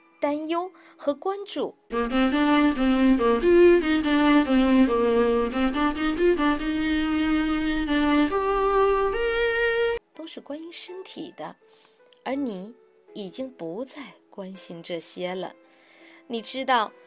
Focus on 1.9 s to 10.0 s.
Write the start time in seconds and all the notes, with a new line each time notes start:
1.92 A#3
2.11 C4
2.32 D4
2.76 C4
3.18 A#3
3.42 F4
3.81 D#4
4.04 D4
4.45 C4
4.87 A#3
5.52 C4
5.73 D4
5.95 D#4
6.17 F4
6.37 D4
6.59 D#4
7.87 D4
8.30 G4
9.13 A#4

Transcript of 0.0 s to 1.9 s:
担忧和关注